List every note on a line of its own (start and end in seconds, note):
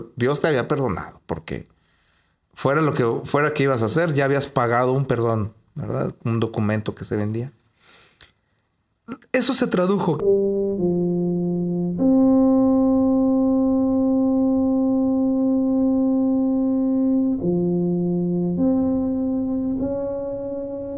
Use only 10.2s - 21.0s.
10.20 10.77 G3
10.77 11.97 F3
11.98 17.38 C4
17.41 18.57 F3
18.57 19.77 C4
19.79 20.97 C#4